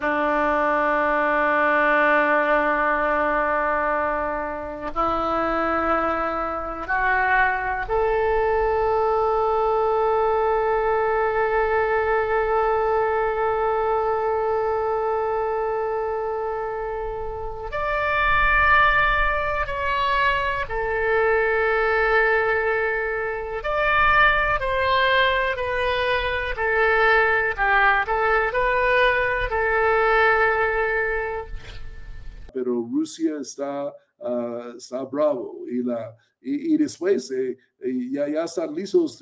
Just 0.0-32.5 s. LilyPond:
\new Staff \with { instrumentName = "oboe" } { \time 4/4 \tempo 4 = 61 d'1~ | d'4 e'2 fis'4 | a'1~ | a'1~ |
a'2 d''2 | cis''4 a'2. | d''4 c''4 b'4 a'4 | g'8 a'8 b'4 a'2 | }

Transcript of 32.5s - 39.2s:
pero Rusia está, está bravo y, la, y, y después eh, ya, ya están listos